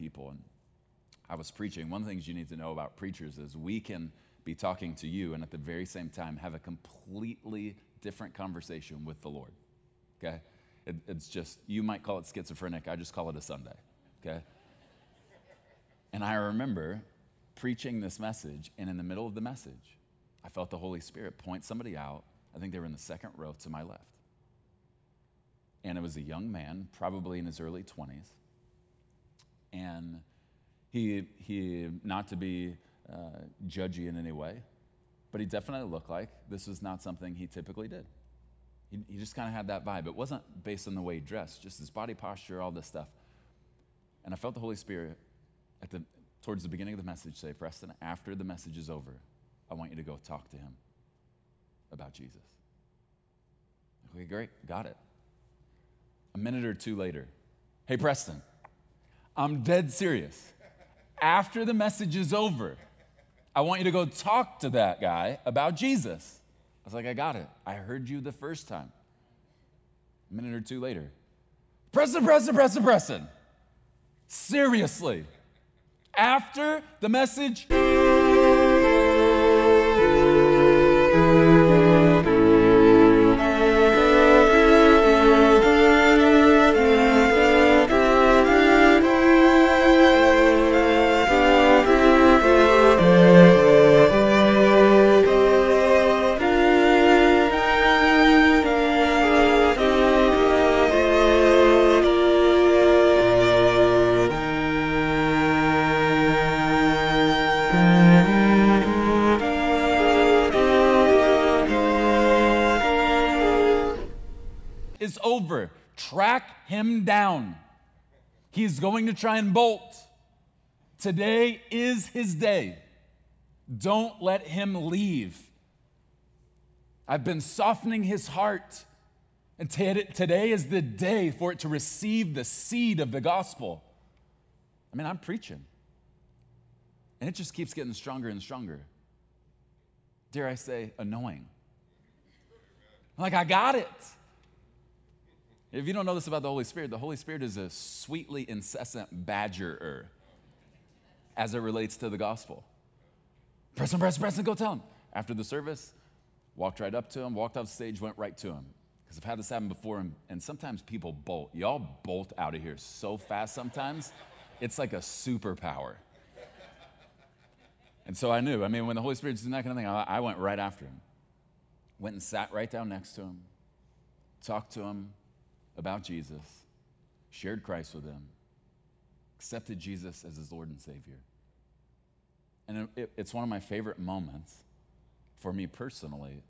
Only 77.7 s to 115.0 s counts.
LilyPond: <<
  \new Staff \with { instrumentName = "violin" } { \time 4/4 \tempo 4 = 53 c''2 b'2 | a'4 e''2 f''8 e''8 | f''4 e''8 f''8 g''4. f''8~ | f''8 e''4 d''2 dis''8~ |
dis''8 f''4 g''4 f''4 dis''8~ | dis''4. d''2 g''8~ | g''1 | f''4 dis''4 f''2 | }
  \new Staff \with { instrumentName = "violin" } { \time 4/4 g'4 a'2 gis'4 | e'4 a'2.~ | a'4 g'4 c''2 | g'4 c''4. b'4 c''8~ |
c''8 ais'2~ ais'8 gis'8 g'8~ | g'8 c''4 ais'2~ ais'8~ | ais'1~ | ais'8 gis'8 g'4 c''4 ais'8 gis'8 | }
  \new Staff \with { instrumentName = "viola" } { \time 4/4 e'2 f'4 e'8 d'8 | cis'4. d'8 e'8 cis'8 d'4 | c'8 d'8 e'2. | d'8 e'8 f'16 g'16 a'4 g'4.~ |
g'8 f'4 dis'4 d'4 dis'8~ | dis'8 f'2. dis'8~ | dis'1 | d'4 dis'2 d'4 | }
  \new Staff \with { instrumentName = "cello" } { \time 4/4 c'4 a4 d4 e4 | a,4 a8 b8 cis'8 a8 d'4 | a8 b8 c'8 d'8 e'4 a4 | b8 c'8 a8 f8 d8 g4 c'8~ |
c'8 d'4 dis'4 ais4 c'8 | ais8 a4 ais4 ais,4 dis8~ | dis2~ dis8 f8 g8 gis8 | ais4 c'8 ais8 gis4 ais4 | }
>>